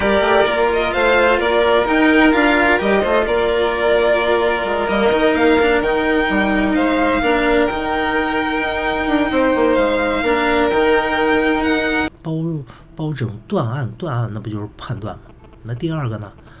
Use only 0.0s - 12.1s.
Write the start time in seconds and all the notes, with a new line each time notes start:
0.00 G3 G4 A#4 D5
0.20 A3
0.45 A#3 F4
0.73 D#5
0.92 A3 C5 F5
1.38 A#3 A#4 D5
1.85 D#4 G5
2.31 D4 F4 F5
2.78 G3 G4 D#5
3.01 A3 F4 C5
3.26 A#3 A#4 D5
4.64 G#3
4.88 G3 A#3 D#5
5.09 D#3 D#4
5.34 A#3 F5
5.60 D4
5.80 D#3 D#4 G5
6.29 G3
6.74 G#3 C5 F5
7.21 A#3 D4 A#4
7.66 D#3 D#4 G5
8.61 D#4
9.06 D4
9.30 C4 C5
9.55 A#3
9.74 G#3 F5
10.22 A#3 D4 A#4
10.70 D#3 D#4 G5
11.62 D#4 F#5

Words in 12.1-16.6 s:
包包拯断案，断案那不就是判断吗？那第二个呢？